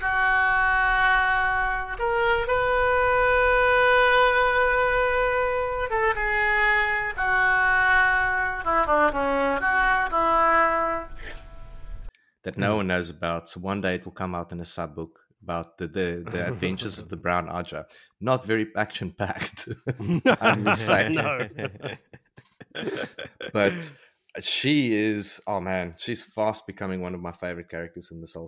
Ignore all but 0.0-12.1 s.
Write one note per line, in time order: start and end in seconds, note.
0.00 1.97 F#4
1.98 2.47 A#4
2.47 5.90 B4
5.90 6.14 A4
6.15 7.13 G#4
7.16 8.64 F#4
8.64 8.86 E4
8.86 9.11 D4
9.12 9.60 C#4
9.60 10.09 F#4
10.10 11.09 E4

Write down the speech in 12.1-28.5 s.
that no Mm. one knows about. So one day it will come out in a sub book about the, the, the adventures of the brown Ajah. Not very action packed, I would say. no. but she is, oh man, she's fast becoming one of my favorite characters in this whole